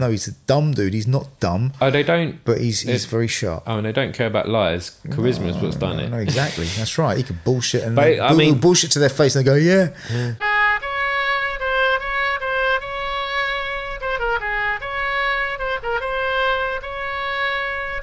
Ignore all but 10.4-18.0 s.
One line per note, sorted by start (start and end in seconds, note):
10.40 10.79 G#4
10.81 11.59 C#5
11.59 11.99 C5
11.99 12.39 C#5
12.40 12.80 C5
12.80 14.00 C#5
14.01 14.19 C5
14.19 14.39 A#4
14.40 14.80 G#4
14.80 15.59 C#5
15.59 15.79 C5
15.82 16.00 A#4
16.00 16.80 C5
16.82 18.02 C#5